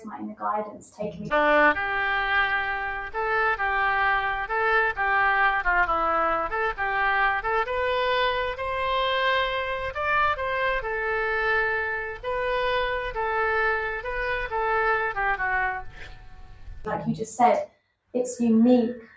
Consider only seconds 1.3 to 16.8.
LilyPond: \new Staff \with { instrumentName = "oboe" } { \time 4/4 \tempo 4 = 132 d'4 g'2. | a'4 g'2 a'4 | g'4. f'8 e'4. a'8 | g'4. a'8 b'2 |
c''2. d''4 | c''4 a'2. | b'2 a'2 | b'4 a'4. g'8 fis'4 | }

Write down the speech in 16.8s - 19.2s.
Like you just said, it's unique